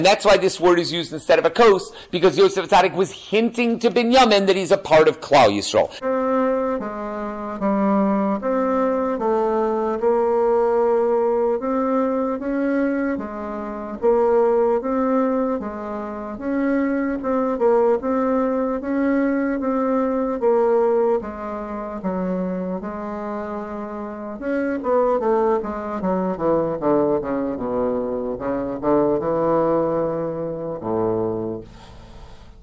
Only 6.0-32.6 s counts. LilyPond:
\new Staff \with { instrumentName = "bassoon" } { \time 4/4 \tempo 4 = 75 c'4 gis4 g4 c'4 | a4 ais2 c'4 | cis'4 gis4 ais4 c'4 | gis4 cis'4 c'8 ais8 c'4 |
cis'4 c'4 ais4 gis4 | fis4 gis2 cis'8 b8 | a8 gis8 fis8 e8 d8 cis8 b,4 | cis8 d8 e2 a,4 | }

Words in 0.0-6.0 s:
that's why this word is used instead of a kos, because Yosef Atzadik was hinting to Binyamin that he's a part of Klal Yisrael.